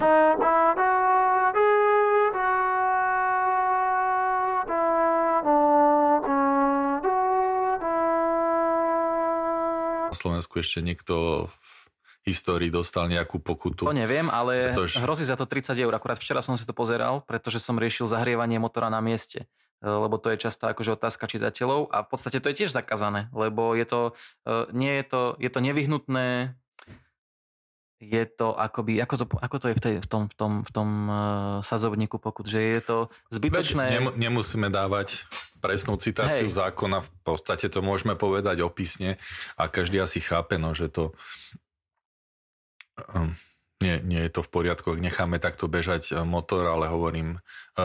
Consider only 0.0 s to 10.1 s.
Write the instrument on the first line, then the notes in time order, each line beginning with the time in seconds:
trombone
0.00 D#4
0.41 E4
0.76 F#4
1.54 G#4
2.33 F#4
4.68 E4
5.43 D4
6.26 C#4
7.02 F#4
7.80 E4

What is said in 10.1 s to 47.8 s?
Slovensku ešte niekto v histórii dostal nejakú pokutu. To neviem, ale pretože... hrozí za to 30 eur. Akurát včera som si to pozeral, pretože som riešil zahrievanie motora na mieste e, lebo to je častá akože otázka čitateľov a v podstate to je tiež zakázané, lebo je to, e, nie je to, je to nevyhnutné je to akoby, ako to, ako to je v, tej, v tom, v tom, v tom uh, sazovníku pokud, že je to zbytočné... Nem, nemusíme dávať presnú citáciu Hej. zákona, v podstate to môžeme povedať opisne a každý asi chápe, no, že to um, nie, nie je to v poriadku, ak necháme takto bežať e, motor, ale hovorím, e,